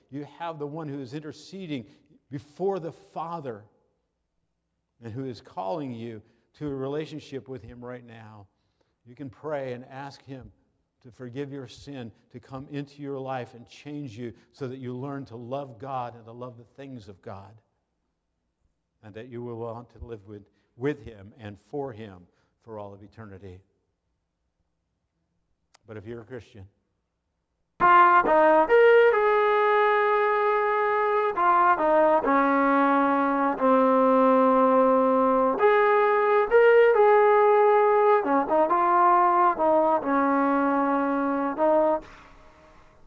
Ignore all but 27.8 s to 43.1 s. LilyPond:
\new Staff \with { instrumentName = "trombone" } { \time 4/4 \tempo 4 = 135 f'4 dis'4 ais'4 gis'4~ | gis'1 | f'4 dis'4 cis'2~ | cis'4 c'2.~ |
c'4. gis'2 ais'8~ | ais'8 gis'2. cis'8 | dis'8 f'2 dis'4 cis'8~ | cis'2. dis'4 | }